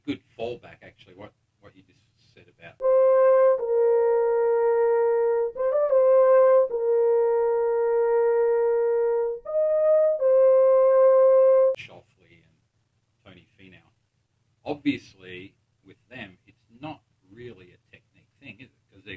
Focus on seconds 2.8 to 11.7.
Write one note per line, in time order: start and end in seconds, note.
2.80 3.58 C5
3.59 5.53 A#4
5.55 5.72 C5
5.72 5.90 D5
5.90 6.68 C5
6.70 9.42 A#4
9.45 10.19 D#5
10.19 11.75 C5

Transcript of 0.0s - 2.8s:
good fallback, actually. What what you just said about